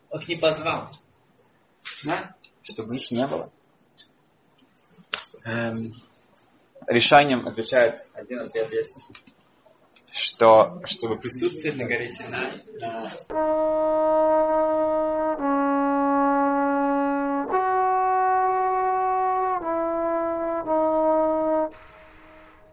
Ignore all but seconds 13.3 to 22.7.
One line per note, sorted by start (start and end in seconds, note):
13.30 15.37 D#4
15.37 17.48 C#4
17.51 19.61 F#4
19.61 20.65 E4
20.65 21.70 D#4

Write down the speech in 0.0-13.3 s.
их не позвал? Да? Чтобы их не было. Эм, решением отвечает, один ответ есть, что чтобы присутствовать на горе Синай, на